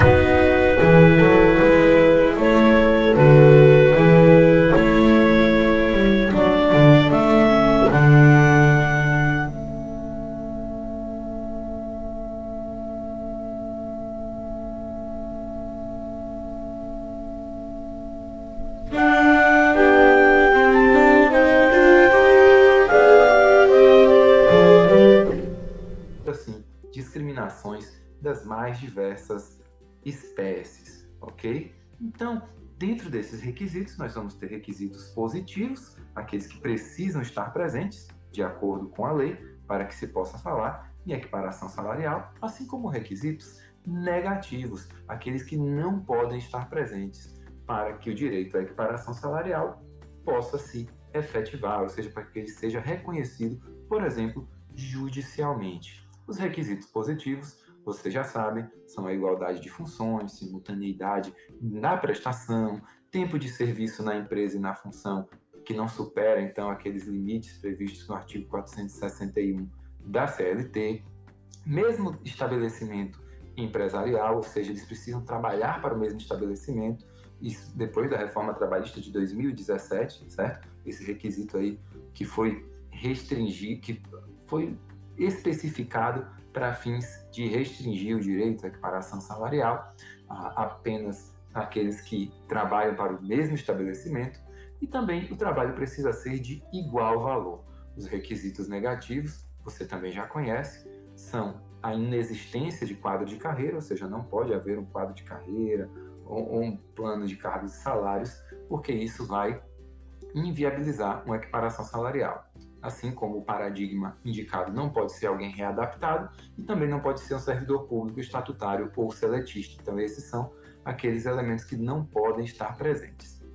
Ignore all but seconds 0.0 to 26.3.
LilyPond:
<<
  \new Staff \with { instrumentName = "clarinet" } { \time 4/4 \tempo 4 = 76 b'2. cis''4 | b'2 cis''2 | d''4 e''4 fis''2 | e''1~ |
e''1~ | e''1 | fis''4 g''4~ g''16 a''8. g''4~ | g''4 f''4 dis''8 d''4. | }
  \new Staff \with { instrumentName = "horn" } { \time 4/4 fis'4 gis'8 a'8 b'4 a'4~ | a'4 gis'4 a'2~ | a'1~ | a'1~ |
a'1~ | a'1~ | a'4 g'2 c''4~ | c''4 d''4 c''4. b'8 | }
  \new Staff \with { instrumentName = "viola" } { \time 4/4 dis'4 e'2. | fis'4 e'2. | d'4. cis'8 d'2 | cis'1~ |
cis'1~ | cis'1 | d'2 c'8 d'8 dis'8 f'8 | g'4 gis'8 g'4. gis'8 g'8 | }
  \new Staff \with { instrumentName = "double bass" } { \time 4/4 b4 e8 fis8 gis4 a4 | d4 e4 a4. g8 | fis8 d8 a4 d2 | a1~ |
a1~ | a1 | d'4 b4 c'4. d'8 | dis'4 b4 c'4 f8 g8 | }
>>